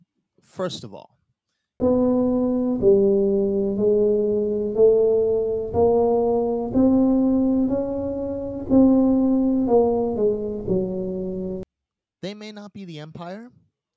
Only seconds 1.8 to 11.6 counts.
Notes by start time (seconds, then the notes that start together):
1.80 B3
2.81 G3
3.77 G#3
4.75 A3
5.73 A#3
6.74 C4
7.67 C#4
8.69 C4
9.67 A#3
10.16 G#3
10.68 F#3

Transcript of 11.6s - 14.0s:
they may not be the Empire,